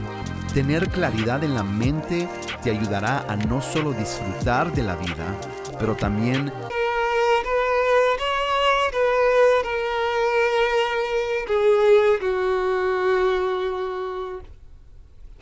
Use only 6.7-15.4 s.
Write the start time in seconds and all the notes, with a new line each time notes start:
6.70 A#4
7.44 B4
8.18 C#5
8.92 B4
9.63 A#4
11.47 G#4
12.20 F#4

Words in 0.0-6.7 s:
Tener claridad en la mente te ayudará a no solo disfrutar de la vida, pero también